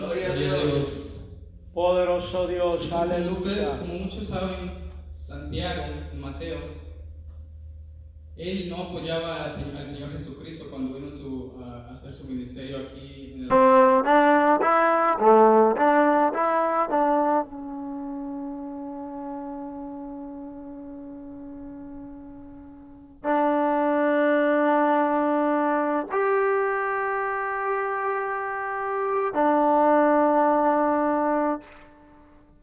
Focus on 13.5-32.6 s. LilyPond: \new Staff \with { instrumentName = "trombone" } { \time 4/4 \tempo 4 = 106 c'4 d'4 e'4 a4 | d'4 e'4 d'4 cis'4~ | cis'1~ | cis'1~ |
cis'4~ cis'16 d'2~ d'8.~ | d'2~ d'16 g'4.~ g'16~ | g'1 | d'1 | }